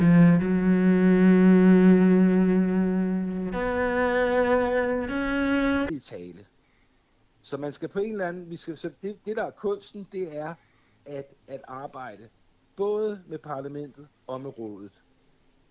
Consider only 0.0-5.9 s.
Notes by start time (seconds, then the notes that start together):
0.00 F3
0.39 F#3
3.52 B3
5.08 C#4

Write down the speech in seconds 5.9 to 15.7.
i tale. Så man skal på en eller anden, vi skal, så det, det der er kunsten, det er at, at arbejde både med parlamentet og med rådet.